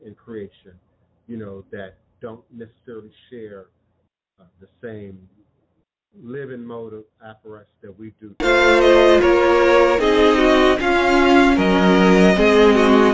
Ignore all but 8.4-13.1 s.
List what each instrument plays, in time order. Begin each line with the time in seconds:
8.40 cello A3, viola F4, violin C5 F5
8.80 violin D#5
9.21 cello A#3, violin A#4 C#5
9.98 cello C4, viola D#4, violin G#4 D#5
10.37 violin F#4
10.77 viola C#4, cello C#4, violin F4 F5
11.55 cello F#3, violin A#4 D#5
12.34 cello G#3, viola C4, violin G#4
12.75 violin F#4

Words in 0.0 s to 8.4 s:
in creation, you know, that don't necessarily share uh, the same living mode of apparatus that we do